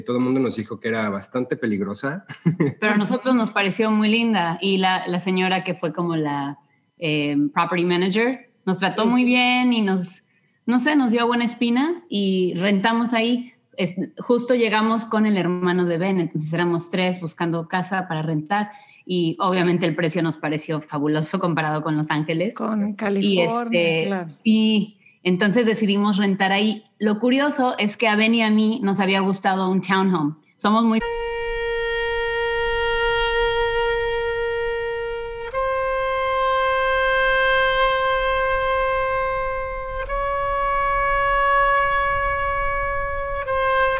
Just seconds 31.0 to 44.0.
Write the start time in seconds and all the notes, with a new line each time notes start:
31.00 A#4
35.53 C5
40.07 C#5
43.46 C5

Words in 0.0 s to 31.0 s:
todo el mundo nos dijo que era bastante peligrosa. Pero a nosotros nos pareció muy linda y la, la señora que fue como la eh, property manager nos trató muy bien y nos, no sé, nos dio buena espina y rentamos ahí. Es- justo llegamos con el hermano de Ben, entonces éramos tres buscando casa para rentar y obviamente el precio nos pareció fabuloso comparado con Los Ángeles. Con California, y este, claro. Y entonces decidimos rentar ahí. Lo curioso es que a Ben y a mí nos había gustado un townhome. Somos muy